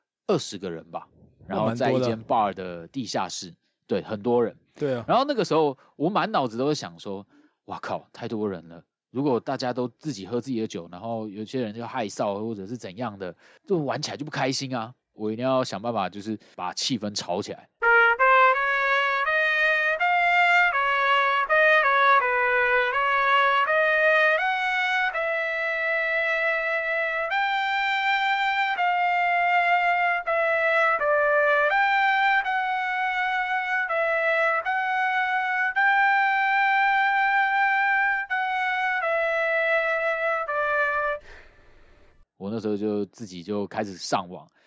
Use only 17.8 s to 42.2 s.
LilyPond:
\new Staff \with { instrumentName = "trumpet" } { \time 4/4 \tempo 4 = 82 ais'8 c''8 cis''4 dis''4 f''4 | cis''4 dis''8 cis''8 b'4 cis''4 | dis''4 fis''4 e''2~ | e''4 g''2 f''4~ |
f''4 e''4 d''4 g''4 | fis''2 e''4 fis''4~ | fis''8 g''2.~ g''8 | fis''4 e''2 d''4 | }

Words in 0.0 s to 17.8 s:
二十个人吧，然后在一间 bar 的地下室，对，很多人。对啊。然后那个时候，我满脑子都是想说，哇靠，太多人了。如果大家都自己喝自己的酒，然后有些人就害臊或者是怎样的，就玩起来就不开心啊！我一定要想办法，就是把气氛炒起来。